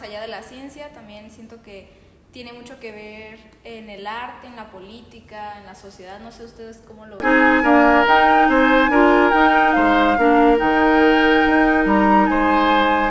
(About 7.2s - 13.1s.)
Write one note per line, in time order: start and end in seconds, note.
7.20 7.63 C4
7.20 7.63 D#4
7.20 7.63 G#4
7.20 8.05 G#5
7.63 8.05 A#3
7.63 8.05 D4
7.63 8.47 A#4
8.06 8.91 D#4
8.06 8.48 D#4
8.06 8.48 G5
8.48 8.89 C4
8.48 8.90 C5
8.48 9.31 G#5
8.89 9.31 D4
8.89 9.32 F4
8.89 9.75 A#4
9.31 10.17 D#4
9.31 9.76 D#4
9.31 9.71 G5
9.71 10.17 G#3
9.71 10.17 C5
9.71 10.56 F5
10.17 10.60 A#3
10.17 10.57 D4
10.17 12.30 A#4
10.57 11.46 D#3
10.57 13.10 D#4
10.57 11.85 G5
11.46 11.85 D#4
11.85 12.28 G3
11.85 12.26 A#5
12.26 13.10 G#3
12.26 13.10 C5
12.26 13.10 G#5